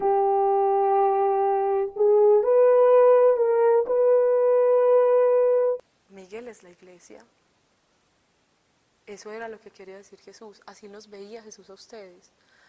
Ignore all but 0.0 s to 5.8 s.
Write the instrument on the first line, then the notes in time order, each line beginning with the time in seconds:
horn
0.00 G4
1.96 G#4
2.43 B4
3.37 A#4
3.86 B4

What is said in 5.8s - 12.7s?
Miguel es la iglesia. Eso era lo que quería decir Jesús. Así nos veía Jesús a ustedes.